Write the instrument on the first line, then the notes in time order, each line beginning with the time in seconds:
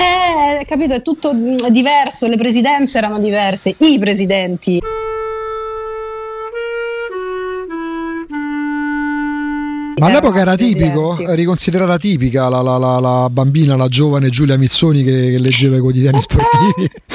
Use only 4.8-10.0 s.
clarinet
4.82 A4
6.52 A#4
7.09 F#4
7.67 E4
8.30 D4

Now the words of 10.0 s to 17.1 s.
Ma all'epoca era tipico, eri considerata tipica la, la, la, la, bambina, la giovane Giulia Mizzoni che, che leggeva i quotidiani sportivi.